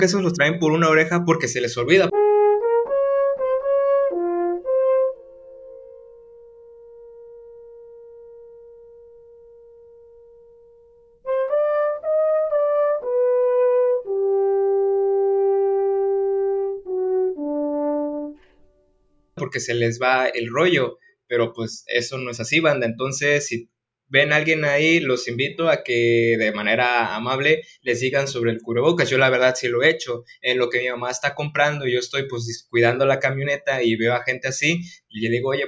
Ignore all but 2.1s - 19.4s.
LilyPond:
\new Staff \with { instrumentName = "horn" } { \time 4/4 \tempo 4 = 118 gis'4 ais'8 cis''4 c''8 cis''4 | f'4 c''4 ais'2~ | ais'1~ | ais'1~ |
ais'2 c''8 d''4 dis''8~ | dis''8 d''4 b'2 g'8~ | g'1~ | g'4 fis'4 d'2 | }